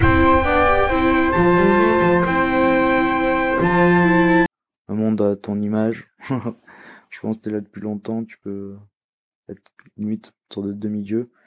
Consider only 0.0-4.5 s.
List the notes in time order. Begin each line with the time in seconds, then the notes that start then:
0.00 C4 E4 C5 G5
0.43 B3 D4 D5
0.67 G4
0.88 C4 E4 C5
1.32 F3 F4 A5
1.57 G3
1.78 A3
2.01 F3
2.24 C4 E4 G5
3.59 F3 F4 A5
4.03 E4